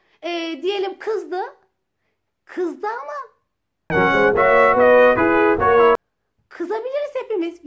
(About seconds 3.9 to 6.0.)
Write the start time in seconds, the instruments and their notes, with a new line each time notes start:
3.90 tuba F#3, trombone C#4, horn A#4, trumpet F#5
4.12 tuba G#3, horn C5
4.33 tuba A#3, trombone F#4, horn C#5, trumpet E5
4.73 tuba B3, horn B4, trumpet D#5
5.15 tuba E4, horn G#4, trombone G#4, trumpet B4
5.57 tuba A#3, trombone F#4, horn A#4, trumpet C#5
5.78 trombone E4